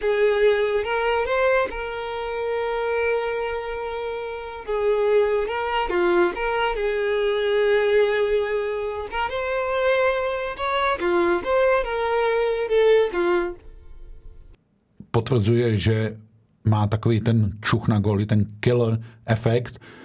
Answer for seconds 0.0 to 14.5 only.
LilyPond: \new Staff \with { instrumentName = "violin" } { \time 4/4 \tempo 4 = 142 gis'2 ais'4 c''4 | ais'1~ | ais'2. gis'4~ | gis'4 ais'4 f'4 ais'4 |
gis'1~ | gis'4. ais'8 c''2~ | c''4 cis''4 f'4 c''4 | ais'2 a'4 f'4 | }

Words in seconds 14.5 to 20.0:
potvrzuje, že má takový ten čuch na goli, ten killer efekt